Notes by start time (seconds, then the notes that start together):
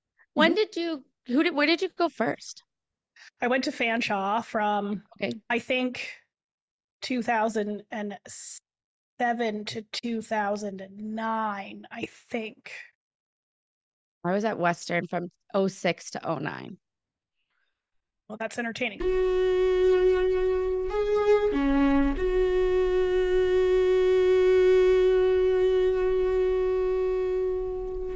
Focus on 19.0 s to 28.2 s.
19.00 F#4
20.90 G#4
21.52 C#4
22.17 F#4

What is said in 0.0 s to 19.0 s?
When mm-hmm. did you who did where did you go first? I went to Fanshawe from okay. I think 2007 to 2009, I think. I was at Western from 06 to 09. Well, that's entertaining.